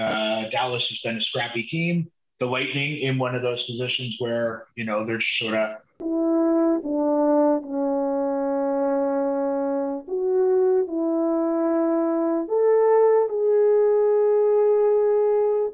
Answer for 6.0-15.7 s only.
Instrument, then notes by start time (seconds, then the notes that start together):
horn
6.00 E4
6.83 D4
7.62 C#4
10.07 F#4
10.87 E4
12.48 A4
13.29 G#4